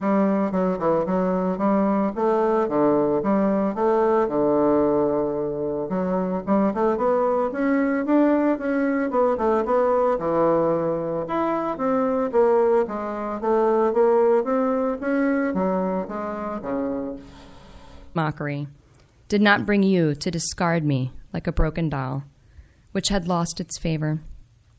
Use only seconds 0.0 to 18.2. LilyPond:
\new Staff \with { instrumentName = "bassoon" } { \time 4/4 \tempo 4 = 112 g4 fis8 e8 fis4 g4 | a4 d4 g4 a4 | d2. fis4 | g8 a8 b4 cis'4 d'4 |
cis'4 b8 a8 b4 e4~ | e4 e'4 c'4 ais4 | gis4 a4 ais4 c'4 | cis'4 fis4 gis4 cis4 | }